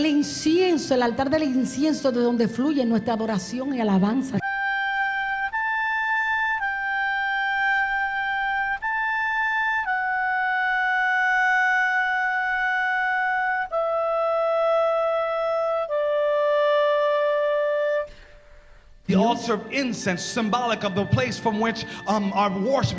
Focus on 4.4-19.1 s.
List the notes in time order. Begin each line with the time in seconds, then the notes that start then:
4.40 G5
5.52 A5
6.59 G5
8.81 A5
9.85 F#5
13.70 E5
15.88 D5